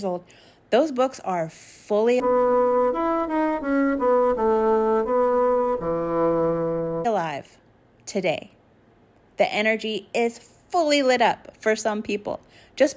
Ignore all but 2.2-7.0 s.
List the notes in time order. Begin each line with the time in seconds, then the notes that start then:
2.20 B3
2.92 E4
3.27 D#4
3.61 C#4
3.98 B3
4.36 A3
5.04 B3
5.79 E3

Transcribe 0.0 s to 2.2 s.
old. Those books are fully